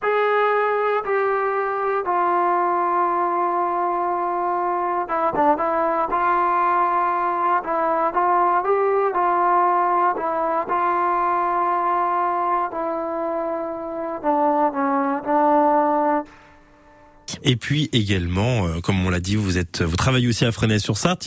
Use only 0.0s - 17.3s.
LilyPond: \new Staff \with { instrumentName = "trombone" } { \time 4/4 \tempo 4 = 118 gis'2 g'2 | f'1~ | f'2 e'8 d'8 e'4 | f'2. e'4 |
f'4 g'4 f'2 | e'4 f'2.~ | f'4 e'2. | d'4 cis'4 d'2 | }